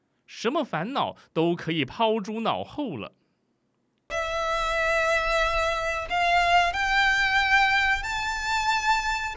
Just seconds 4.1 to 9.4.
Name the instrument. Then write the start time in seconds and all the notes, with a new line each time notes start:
violin
4.10 E5
6.09 F5
6.73 G5
8.03 A5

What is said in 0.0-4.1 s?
什么烦恼都可以抛诸脑后了。